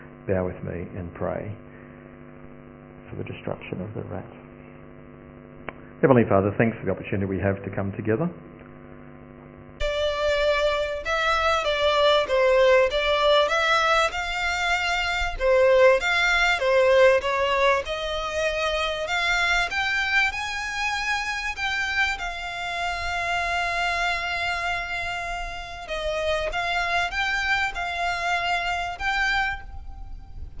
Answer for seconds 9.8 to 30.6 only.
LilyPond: \new Staff \with { instrumentName = "violin" } { \time 4/4 \tempo 4 = 97 d''2 e''4 d''4 | c''4 d''4 e''4 f''4~ | f''4 c''4 f''4 c''4 | cis''4 dis''2 f''4 |
g''4 gis''2 g''4 | f''1~ | f''2 dis''4 f''4 | g''4 f''2 g''4 | }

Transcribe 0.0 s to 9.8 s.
bow with me and pray for the destruction of the rat. Heavenly Father, thanks for the opportunity we have to come together.